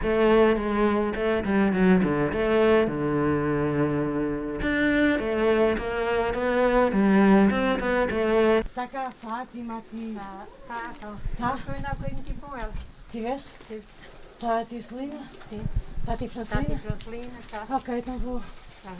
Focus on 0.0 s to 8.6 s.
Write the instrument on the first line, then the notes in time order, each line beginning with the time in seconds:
cello
0.02 A3
0.55 G#3
1.15 A3
1.44 G3
1.73 F#3
2.03 D3
2.32 A3
2.87 D3
4.61 D4
5.19 A3
5.77 A#3
6.34 B3
6.92 G3
7.50 C4
7.79 B3
8.10 A3